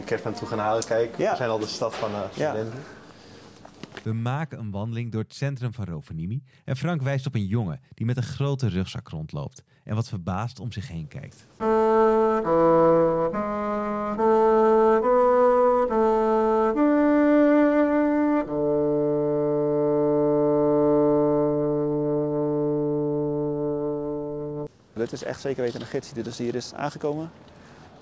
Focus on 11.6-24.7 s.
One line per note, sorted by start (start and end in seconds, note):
11.60 12.42 A3
12.43 13.29 E3
13.32 14.16 G#3
14.16 15.01 A3
15.01 15.87 B3
15.89 16.74 A3
16.74 18.45 D4
18.46 24.67 D3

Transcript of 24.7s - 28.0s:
Dit is echt zeker weten een gids die dus hier is aangekomen.